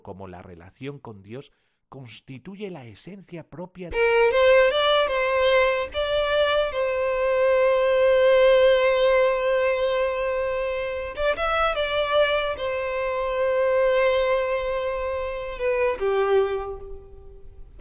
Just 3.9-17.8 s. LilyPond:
\new Staff \with { instrumentName = "violin" } { \time 4/4 \tempo 4 = 149 ais'4 c''4 d''4 c''4~ | c''4 d''2 c''4~ | c''1~ | c''1~ |
c''2 d''8 e''4 d''8~ | d''4. c''2~ c''8~ | c''1~ | c''4 b'4 g'2 | }